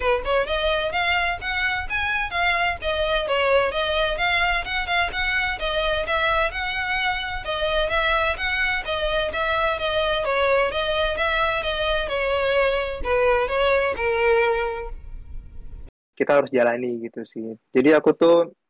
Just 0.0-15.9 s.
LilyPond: \new Staff \with { instrumentName = "violin" } { \time 4/4 \tempo 4 = 129 b'8 cis''8 dis''4 f''4 fis''4 | gis''4 f''4 dis''4 cis''4 | dis''4 f''4 fis''8 f''8 fis''4 | dis''4 e''4 fis''2 |
dis''4 e''4 fis''4 dis''4 | e''4 dis''4 cis''4 dis''4 | e''4 dis''4 cis''2 | b'4 cis''4 ais'2 | }